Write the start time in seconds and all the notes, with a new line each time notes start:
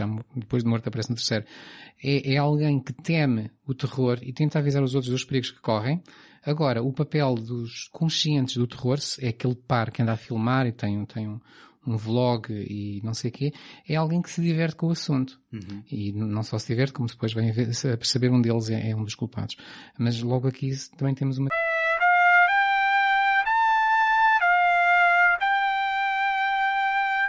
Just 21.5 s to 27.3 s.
21.50 E5
21.99 F5
22.47 G5
23.45 A5
24.40 F5
25.40 G5